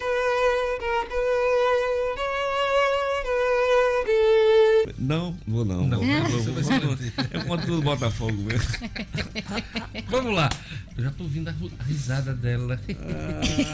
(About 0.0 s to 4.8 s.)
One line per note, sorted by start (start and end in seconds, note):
0.00 0.79 B4
0.79 1.06 A#4
1.10 2.16 B4
2.16 3.23 C#5
3.23 4.04 B4
4.06 4.85 A4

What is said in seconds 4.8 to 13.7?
Não, vou não. Não, vou, vou, vou, vou, eu conto tudo Botafogo mesmo. Vamos lá. Eu já tô ouvindo a risada dela.